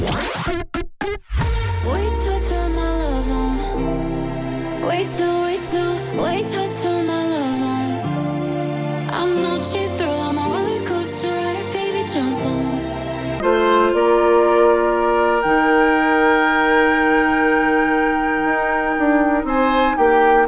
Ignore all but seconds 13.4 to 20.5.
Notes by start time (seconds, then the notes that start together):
13.40 A3 F4 C5
13.93 A#3 A#4 D5
15.41 D#3 D#4 G5
18.44 D#4
18.99 D4
19.43 C4 C5 G#5
19.96 A#3 G4 G5